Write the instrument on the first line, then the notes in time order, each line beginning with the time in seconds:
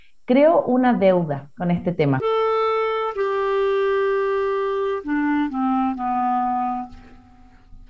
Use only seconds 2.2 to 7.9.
clarinet
2.20 A4
3.15 G4
5.03 D4
5.49 C4
5.95 B3